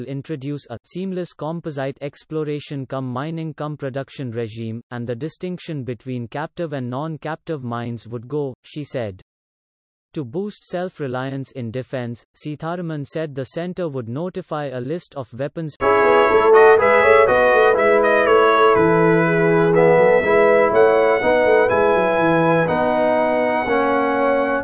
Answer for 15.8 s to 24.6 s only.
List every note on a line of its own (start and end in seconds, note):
15.80 16.03 C#4
15.80 16.52 E4
15.80 16.28 G#4
15.80 16.53 C#5
16.03 16.28 B3
16.28 16.80 A3
16.28 16.77 A4
16.52 16.77 F#4
16.52 16.77 D#5
16.77 17.03 G#3
16.77 17.27 G#4
16.77 17.02 B4
16.77 17.27 E5
17.02 17.28 A3
17.02 17.26 C#5
17.26 17.53 B3
17.26 17.74 F#4
17.26 18.49 B4
17.26 17.76 D#5
17.53 17.76 A3
17.74 18.25 G#3
17.74 19.71 E4
17.74 18.01 E5
18.02 18.26 D#5
18.25 18.74 A3
18.25 18.75 C#5
18.53 19.25 A4
18.75 19.97 E3
18.75 19.73 B4
19.25 19.98 G#4
19.74 20.23 B3
19.74 20.72 E5
19.97 20.21 F#3
19.97 20.22 A4
20.22 20.71 G#3
20.22 21.21 E4
20.22 20.70 B4
20.70 21.21 A3
20.70 21.20 C#5
20.70 21.69 F#5
21.21 21.45 B3
21.21 21.68 D#4
21.21 23.65 B4
21.45 21.70 A3
21.68 21.94 G#3
21.68 22.66 E4
21.68 22.67 G#5
21.94 22.18 F#3
22.18 22.67 E3
22.67 23.65 B3
22.67 23.66 D#4
22.67 24.64 F#5
23.65 24.64 A#3
23.65 24.64 C#4
23.65 24.64 C#5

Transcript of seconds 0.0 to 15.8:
introduce a seamless composite exploration cum mining cum production regime, and the distinction between captive and non-captive mines would go, she said. To boost self-reliance in defense, Sitharaman said the center would notify a list of weapons